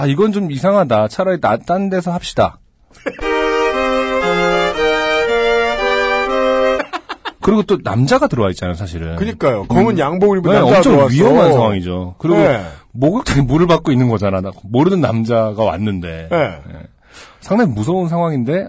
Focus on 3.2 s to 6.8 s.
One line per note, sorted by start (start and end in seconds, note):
3.20 3.71 D#4
3.20 4.20 G4
3.20 3.71 A#4
3.20 4.20 D#5
3.71 4.22 C4
3.71 4.48 C5
4.20 4.73 F3
4.20 4.72 G#4
4.20 4.71 F5
4.49 4.73 D5
4.73 5.24 D#3
4.73 5.75 A#4
4.73 5.24 D#5
4.73 5.27 G5
5.25 5.77 A#3
5.25 6.28 D5
5.25 5.77 F5
5.77 6.25 B3
5.77 6.79 G4
5.77 6.28 G5
6.25 6.77 C4
6.25 6.79 C5
6.25 6.79 D#5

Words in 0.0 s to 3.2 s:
이건 좀 이상하다. 차라리 나, 딴 데서 합시다.